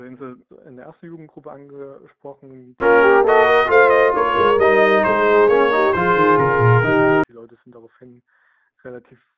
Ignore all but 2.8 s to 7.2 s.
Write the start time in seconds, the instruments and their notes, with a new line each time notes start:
2.80 tuba A#3, trombone C#4, horn F4, trumpet A#4
3.02 horn G4
3.23 trombone F#4, horn A4, trumpet D#5
3.45 horn A#4
3.66 tuba A3, trombone F4, horn C5, trumpet F5
3.89 trumpet D#5
4.15 tuba A#3, horn A#4, trumpet C#5
4.37 tuba G#3
4.58 tuba G3, trombone D#4, trumpet D#5
5.03 tuba G#3, horn G#4, trumpet C5
5.48 tuba A#3, trombone C#4, trumpet C#5
5.71 trombone D#4, horn G4
5.92 tuba F3, trombone F4, horn G#4, trumpet C5
6.14 tuba D#3
6.38 tuba C#3, trumpet A#4
6.58 tuba A#2
6.83 tuba D#3, trombone D#4, horn G4